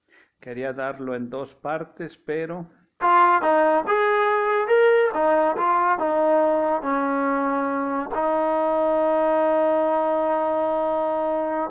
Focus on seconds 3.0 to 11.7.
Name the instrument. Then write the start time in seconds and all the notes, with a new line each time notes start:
trombone
3.01 F4
3.42 D#4
3.87 G#4
4.67 A#4
5.14 D#4
5.56 F4
5.98 D#4
6.82 C#4
8.14 D#4